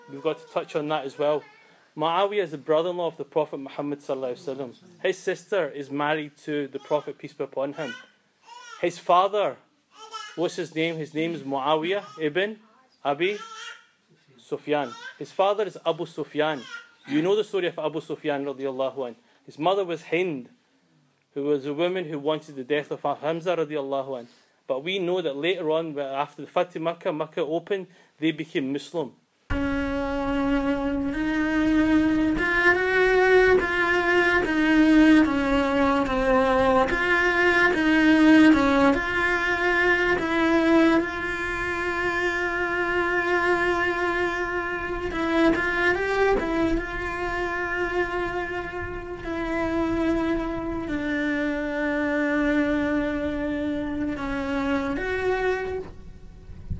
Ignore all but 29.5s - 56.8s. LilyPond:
\new Staff \with { instrumentName = "cello" } { \time 4/4 \tempo 4 = 73 cis'2 dis'4. f'8 | fis'4 f'4 dis'4 cis'4 | c'4 f'4 dis'4 cis'8 f'8~ | f'4 e'4 f'2~ |
f'2. e'8 f'8 | g'8 e'8 f'2. | e'2 d'2~ | d'2 cis'4 fis'4 | }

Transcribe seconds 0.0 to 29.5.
We've got to touch on that as well. Muawiyah is the brother-in-law of the Prophet Muhammad His sister is married to the Prophet peace be upon him. His father What's his name? His name is Muawiyah ibn Abi Sufyan. His father is Abu Sufyan. You know the story of Abu Sufyan radiallahu anh. His mother was Hind, who was a woman who wanted the death of Hamza radiallahu anh. But we know that later on, after the Fatih Makkah, Makkah opened, they became Muslim.